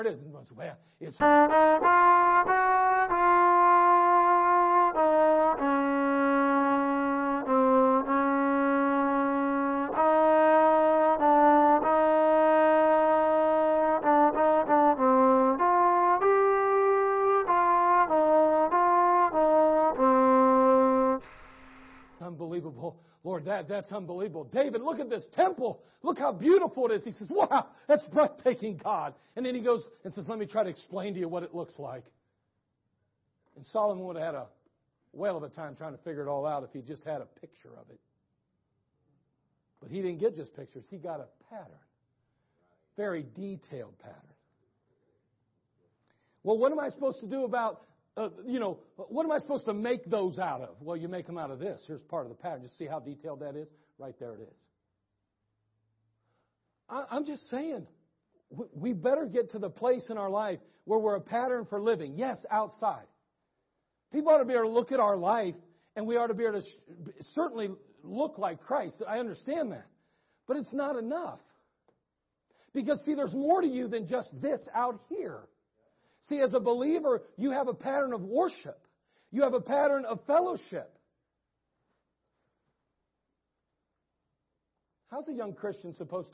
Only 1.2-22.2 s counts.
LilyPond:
\new Staff \with { instrumentName = "trombone" } { \time 4/4 \tempo 4 = 96 d'8 dis'8 f'4 fis'4 f'4~ | f'2 dis'4 cis'4~ | cis'2 c'4 cis'4~ | cis'2 dis'2 |
d'4 dis'2.~ | dis'8 d'8 dis'8 d'8 c'4 f'4 | g'2 f'4 dis'4 | f'4 dis'4 c'2 | }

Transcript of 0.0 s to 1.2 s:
it is. And Moses, well, it's